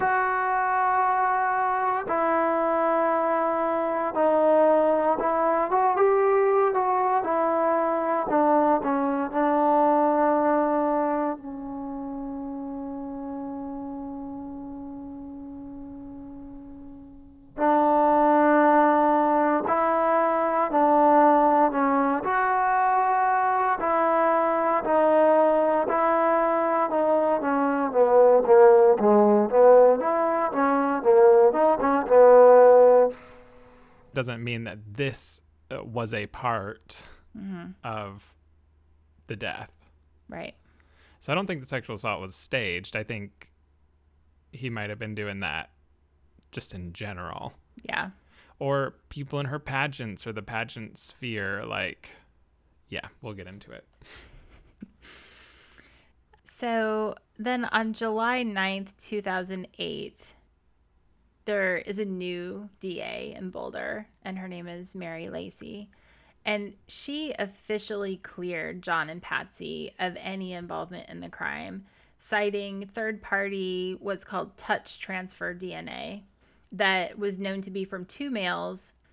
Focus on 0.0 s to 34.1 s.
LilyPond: \new Staff \with { instrumentName = "trombone" } { \time 4/4 \tempo 4 = 58 fis'2 e'2 | dis'4 e'8 fis'16 g'8. fis'8 e'4 | d'8 cis'8 d'2 cis'4~ | cis'1~ |
cis'4 d'2 e'4 | d'4 cis'8 fis'4. e'4 | dis'4 e'4 dis'8 cis'8 b8 ais8 | gis8 b8 e'8 cis'8 ais8 dis'16 cis'16 b4 | }